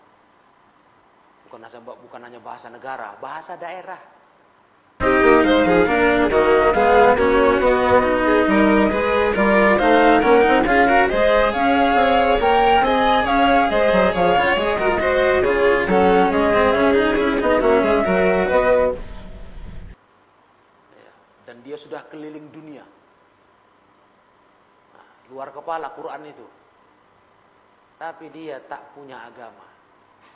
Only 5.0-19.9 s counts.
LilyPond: <<
  \new Staff \with { instrumentName = "flute" } { \time 4/4 \tempo 4 = 138 dis''4 f''2 dis''4 | f''4 cis''4 dis''2~ | dis''2 d''4 f''4 | fis''4 f''4 dis''4 f''4~ |
f''4 g''4 gis''4 f''4 | dis''4 f''8. fis''16 dis''2 | cis''4 fis''4 dis''4 e''8 dis''8 | cis''8 dis''8 e''2 dis''4 | }
  \new Staff \with { instrumentName = "violin" } { \time 4/4 g'4 c''8 gis'8 ais'8. gis'16 fis'4 | gis'4 fis'2~ fis'8 gis'8 | ais'4 b'4 ais'4 c''4 | ais'4 gis'8 ais'8 c''4 cis''4~ |
cis''2 dis''4 cis''4 | c''4 cis''4. ais'8 c''4 | gis'4 a'4 gis'2~ | gis'4 fis'8 gis'8 ais'4 b'4 | }
  \new Staff \with { instrumentName = "cello" } { \time 4/4 dis'2 d'4 ais4 | b4 cis'4 b4 dis'4~ | dis'4 gis'4 f'4 dis'4 | cis'8 dis'8 f'8 fis'8 gis'2~ |
gis'4 ais'4 gis'2~ | gis'4. f'8 gis'8 fis'16 f'16 fis'4 | f'4 cis'4. c'8 cis'8 dis'8 | e'8 dis'8 cis'4 fis'2 | }
  \new Staff \with { instrumentName = "bassoon" } { \time 4/4 c'8 ais8 gis8 f8 ais4 dis4 | gis4 ais4 b2 | g4 gis4 g4 a4 | ais8 c'8 cis'4 gis4 cis'4 |
c'4 ais4 c'4 cis'4 | gis8 fis8 f8 cis8 gis2 | cis4 fis4 gis4 cis4 | cis'8 b8 ais8 gis8 fis4 b4 | }
>>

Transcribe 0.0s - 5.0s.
Bukan, hanya, bukan hanya bahasa negara, bahasa daerah.